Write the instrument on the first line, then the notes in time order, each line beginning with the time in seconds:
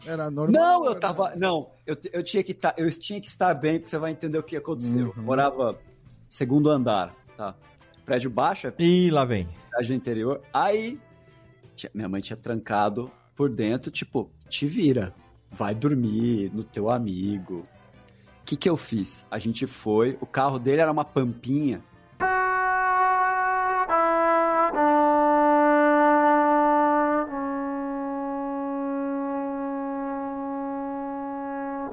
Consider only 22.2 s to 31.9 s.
trombone
22.20 F#4
23.88 E4
24.74 D4
27.26 C#4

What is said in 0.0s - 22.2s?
Era normal? Não, eu tava. Não, eu, eu tinha que tá, eu tinha que estar bem, porque você vai entender o que aconteceu. Uhum. Eu morava segundo andar, tá? Prédio baixo, é Ih, lá vem. cidade interior. Aí tinha- minha mãe tinha trancado por dentro, tipo, te vira, vai dormir no teu amigo. O que que eu fiz? A gente foi, o carro dele era uma pampinha,